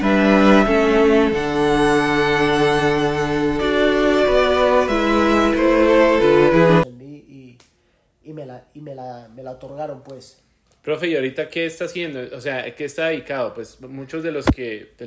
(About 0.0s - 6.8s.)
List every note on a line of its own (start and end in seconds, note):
0.00 0.66 G3
0.00 0.65 D4
0.00 0.65 B4
0.00 1.32 E5
0.65 1.31 A3
0.65 1.31 C#4
0.65 4.25 A4
1.31 3.60 D3
1.31 3.61 D4
1.31 3.58 F#5
3.58 4.26 D4
3.58 4.90 F#4
3.58 4.87 D5
4.25 4.87 B3
4.25 5.86 B4
4.87 5.53 G#3
4.87 6.20 E4
4.87 5.52 E5
5.54 6.19 A3
5.54 6.20 C5
5.86 6.51 A4
6.20 6.52 D3
6.20 6.51 F4
6.20 6.83 B4
6.51 6.83 E3
6.51 6.67 E4
6.51 6.83 G#4
6.67 6.83 D4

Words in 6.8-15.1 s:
en mí y, y, me, la, y me, la, me la otorgaron, pues. Profe, ¿y ahorita qué está haciendo? O sea, ¿qué está dedicado? Pues muchos de los que, de